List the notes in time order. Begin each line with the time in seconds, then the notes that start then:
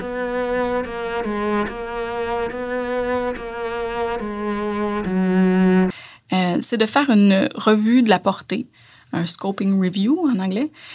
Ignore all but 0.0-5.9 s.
0.00 B3
0.85 A#3
1.24 G#3
1.67 A#3
2.50 B3
3.36 A#3
4.19 G#3
5.05 F#3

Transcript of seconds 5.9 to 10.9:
euh, c'est de faire une revue de la portée un scoping review en anglais,